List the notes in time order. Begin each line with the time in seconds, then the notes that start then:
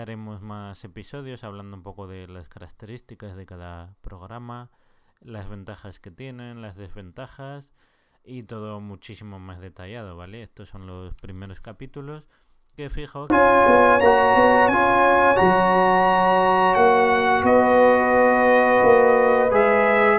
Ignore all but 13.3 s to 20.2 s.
13.30 C#4 F4 C#5 G#5
13.66 B3
14.00 A#3 F#4 A#5
14.35 B3
14.67 C#4 F4 G#5
15.35 F#3 F#4 A#5
16.74 A#3 F#5
17.43 B3 B4 D#5
18.83 A#3
19.51 G#3 G#4 E5